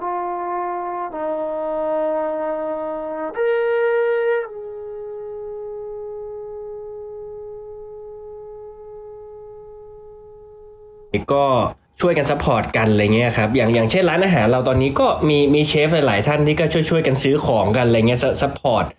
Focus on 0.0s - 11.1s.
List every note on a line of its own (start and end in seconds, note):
0.00 1.11 F4
1.11 3.33 D#4
3.35 4.45 A#4
4.45 11.12 G#4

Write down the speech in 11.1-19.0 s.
ก็ ช่วยกัน support กันอะไรเงี้ยครับอย่างอย่างเช่นร้านอาหารเราตอนนี้ก็มีมีเชฟหลาย ๆ ท่านที่ก็ช่วยช่วยกันซื้อของกันอะไรเงี้ย support